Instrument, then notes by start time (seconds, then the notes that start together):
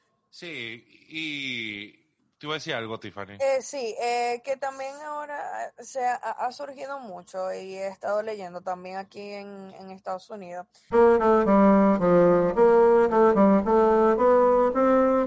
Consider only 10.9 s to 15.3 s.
bassoon
10.91 A#3
11.19 A3
11.45 G3
11.99 F3
12.55 A#3
13.10 A3
13.34 G3
13.65 A3
14.17 B3
14.74 C4